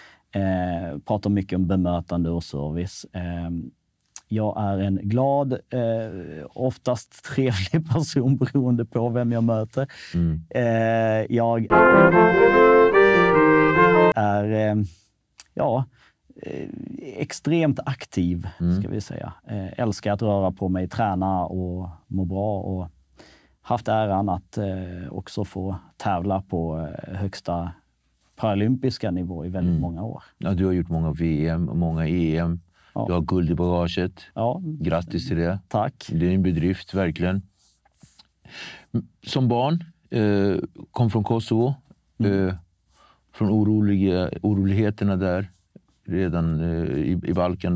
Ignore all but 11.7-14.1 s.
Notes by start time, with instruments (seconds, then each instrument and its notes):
11.70 tuba F3, trombone A3, horn C4, trumpet F4
11.91 tuba E3, trombone G3
12.10 tuba F3, trombone A3, horn F4, trumpet C5
12.31 tuba G3, trombone A#3
12.50 tuba A3, trombone C4
12.91 tuba G3, trombone G4, horn A#4, trumpet D5
13.12 tuba F3
13.32 tuba D#3, trumpet C5
13.75 tuba F3, trombone F4, horn A4
13.93 trombone D#4